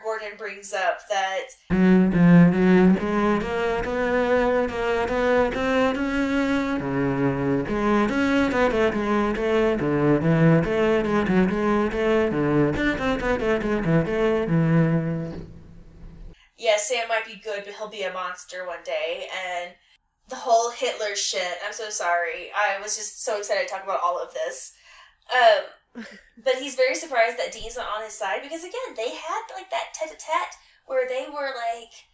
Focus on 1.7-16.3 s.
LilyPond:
\new Staff \with { instrumentName = "cello" } { \time 4/4 \tempo 4 = 141 fis4 f4 fis4 gis4 | ais4 b2 ais4 | b4 c'4 cis'2 | cis2 gis4 cis'4 |
b8 a8 gis4 a4 d4 | e4 a4 gis8 fis8 gis4 | a4 d4 d'8 c'8 b8 a8 | gis8 e8 a4 e2 | }